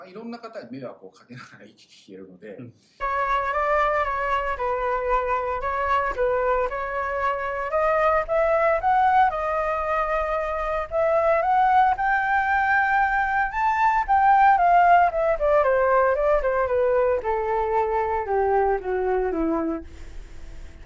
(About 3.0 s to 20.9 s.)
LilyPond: \new Staff \with { instrumentName = "flute" } { \time 4/4 \tempo 4 = 114 cis''4 d''4 cis''4 b'4~ | b'4 cis''4 b'4 cis''4~ | cis''4 dis''4 e''4 fis''4 | dis''2. e''4 |
fis''4 g''2. | a''4 g''4 f''4 e''8 d''8 | c''4 d''8 c''8 b'4 a'4~ | a'4 g'4 fis'4 e'4 | }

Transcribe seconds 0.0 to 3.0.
まあ、いろんな方に迷惑をかけながら生きてきているので、うん。